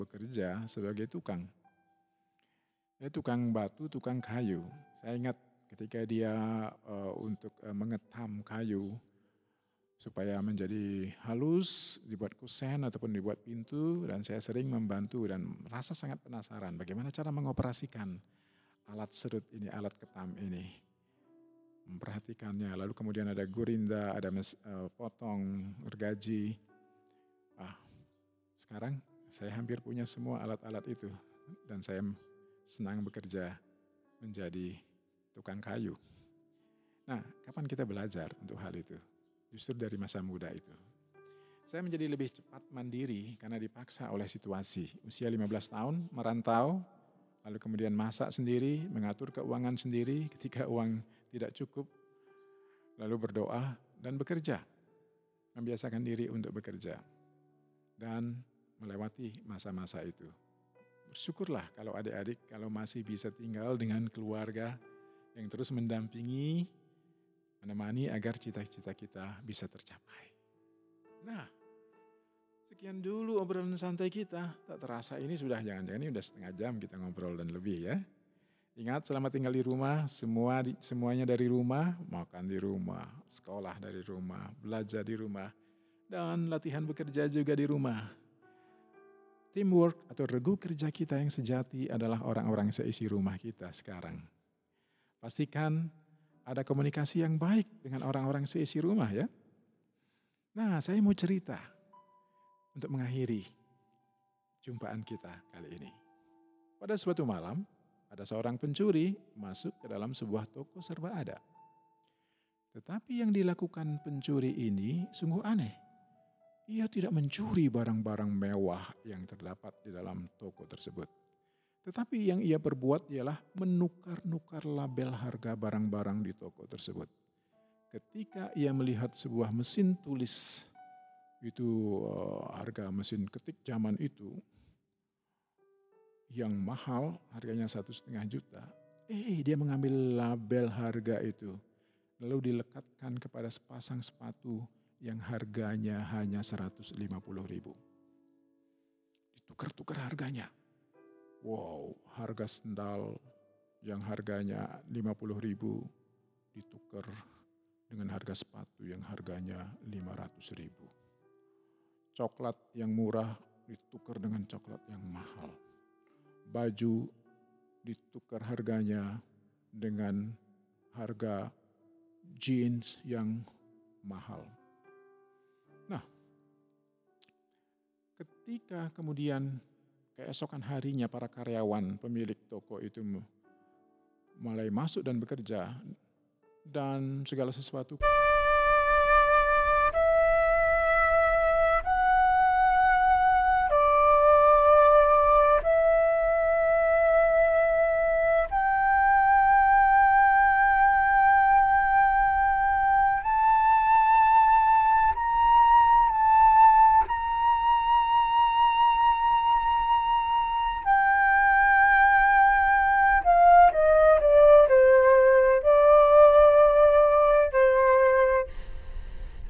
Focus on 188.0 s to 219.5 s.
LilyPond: \new Staff \with { instrumentName = "flute" } { \time 4/4 \tempo 4 = 63 d''2 e''2 | fis''2 d''2 | e''2. g''4~ | g''1 |
a''2 ais''4 a''4 | ais''1 | g''2~ g''8 f''8 dis''8 d''8 | c''4 d''2 c''4 | }